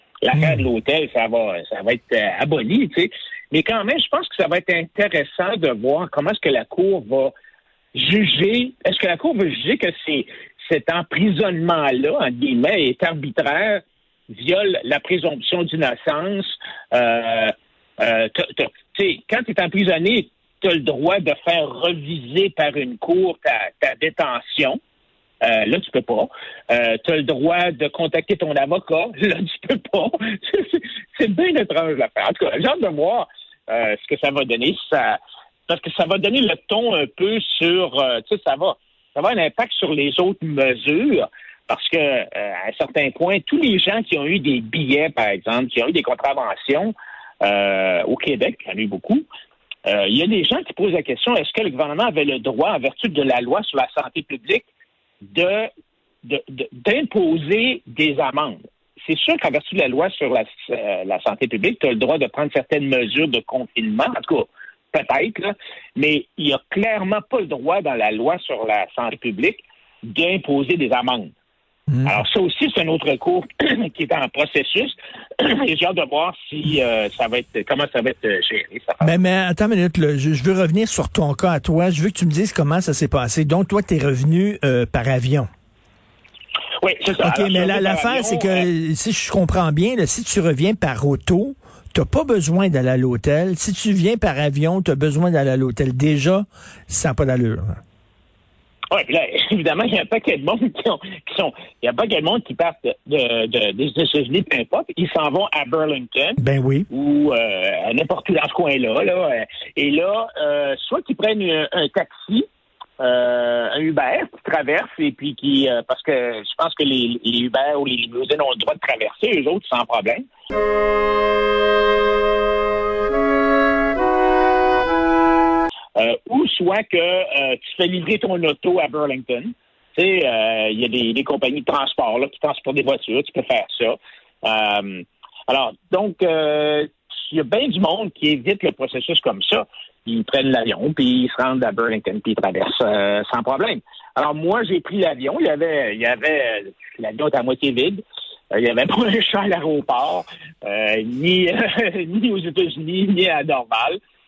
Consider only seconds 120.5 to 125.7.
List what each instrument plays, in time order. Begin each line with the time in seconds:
120.50 bassoon G#3, clarinet G#4, oboe C5, flute D#5
123.08 bassoon C#4, oboe C#5, flute E5
123.95 bassoon D#4, clarinet F#4, oboe B4, flute F#5
124.85 clarinet E4, bassoon E4, flute G#5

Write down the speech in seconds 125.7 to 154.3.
Euh, ou soit que tu fais livrer ton auto à Burlington. Tu sais, il y a des, compagnies de transport là, qui transportent des voitures, tu peux faire ça. Alors, donc, il y a bien du monde qui évite le processus comme ça. Ils prennent l'avion, puis ils se rendent à Burlington, puis ils traversent sans problème. Alors moi, j'ai pris l'avion. Il y avait, il y avait l'avion était à moitié vide. Il n'y avait pas un chat à l'aéroport, ni, ni aux États-Unis, ni à Dorval.